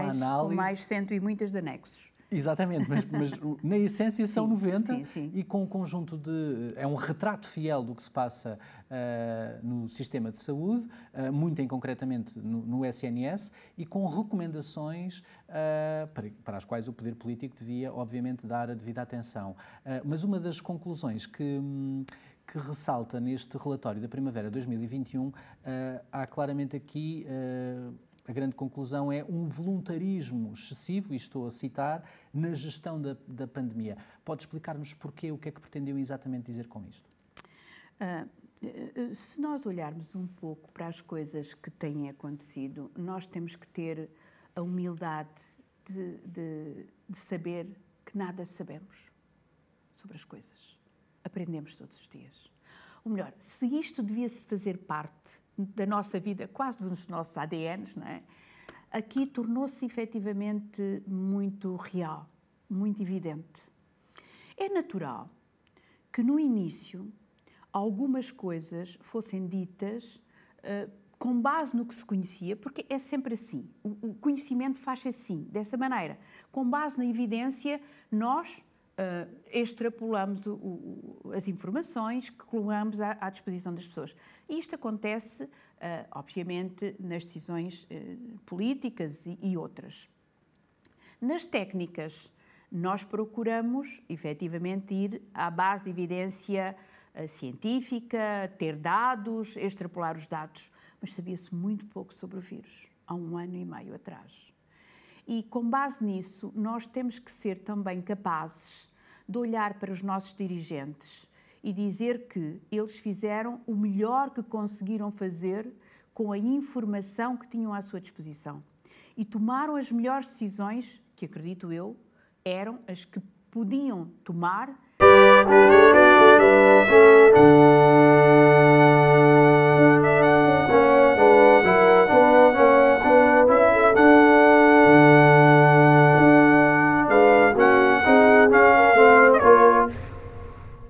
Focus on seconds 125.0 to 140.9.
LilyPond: <<
  \new Staff \with { instrumentName = "trumpet" } { \time 4/4 \tempo 4 = 129 d''4 b'8 cis''8 d''4 e''4~ | e''4 fis''2.~ | fis''2~ fis''8. e''8 fis''8.~ | fis''1~ |
fis''2~ fis''16 e''4 fis''8.~ | fis''1~ | fis''2 f''4 fis''4~ | fis''4 f''4.~ f''16 dis''16 cis''4 | }
  \new Staff \with { instrumentName = "horn" } { \time 4/4 b'4 g'4 fis'4 b'4 | a'1~ | a'1~ | a'16 cis''4 b'4 ais'4 b'8.~ |
b'16 cis''4 b'4. a'4~ a'16~ | a'1~ | a'2 b'4 fis'4 | gis'4. ais'8 c''4 ais'4 | }
  \new Staff \with { instrumentName = "trombone" } { \time 4/4 g'4 d'2. | cis'4 d'2.~ | d'1~ | d'16 cis'4 d'4 e'4 d'8.~ |
d'16 cis'4 d'4 e'4 d'8.~ | d'1~ | d'2. cis'4 | dis'4 cis'4 c'4 f'4 | }
  \new Staff \with { instrumentName = "tuba" } { \time 4/4 g4. a8 b8 a8 g4 | a4 d2.~ | d2~ d16 d'4. cis'16~ | cis'16 ais4 gis4 fis4 b8.~ |
b16 ais4 b4 cis'4 d'8.~ | d'4~ d'16 d2~ d8. | d'2 gis4 ais4 | c'4 cis'4 a4 ais4 | }
>>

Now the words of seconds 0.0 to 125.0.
mais, análise... Com mais cento e muitas de anexos. Exatamente, mas, mas, na essência são sim, 90 sim, sim. e com um conjunto de. É um retrato fiel do que se passa uh, no sistema de saúde, uh, muito em concretamente no, no, SNS, e com recomendações uh, para, para, as quais o poder político devia, obviamente, dar a devida atenção. mas uma das conclusões que. Hum, que ressalta neste relatório da Primavera 2021, uh, eh, há claramente aqui uh, a grande conclusão é um voluntarismo excessivo, e estou a citar, na gestão da, da pandemia. Pode explicar-nos porquê, o que é que pretendeu exatamente dizer com isto? Uh, se nós olharmos um pouco para as coisas que têm acontecido, nós temos que ter a humildade de, de, de saber que nada sabemos sobre as coisas aprendemos todos os dias. Ou melhor, se isto devia-se fazer parte da nossa vida, quase dos nossos ADNs, não é? aqui tornou-se efetivamente muito real, muito evidente. É natural que no início algumas coisas fossem ditas uh, com base no que se conhecia, porque é sempre assim. O, o conhecimento faz-se assim, dessa maneira. Com base na evidência, nós uh, extrapolamos o, o, as informações que colocamos à, à, disposição das pessoas. E isto acontece, uh, obviamente, nas decisões uh, políticas e, e, outras. Nas técnicas, nós procuramos, efetivamente, ir à base de evidência científica, ter dados, extrapolar os dados, mas sabia-se muito pouco sobre o vírus, há um ano e meio atrás. E com base nisso, nós temos que ser também capazes de olhar para os nossos dirigentes e dizer que eles fizeram o melhor que conseguiram fazer com a informação que tinham à sua disposição e tomaram as melhores decisões, que acredito eu, eram as que podiam tomar